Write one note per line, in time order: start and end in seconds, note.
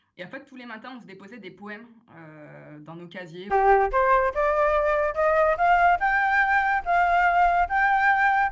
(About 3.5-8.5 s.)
3.50 3.91 G4
3.91 4.33 C5
4.34 5.14 D5
5.14 5.56 D#5
5.57 5.98 F5
6.00 6.83 G5
6.85 7.68 F5
7.68 8.52 G5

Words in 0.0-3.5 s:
Et en fait, tous les matins, on se déposait des poèmes euh, dans nos casiers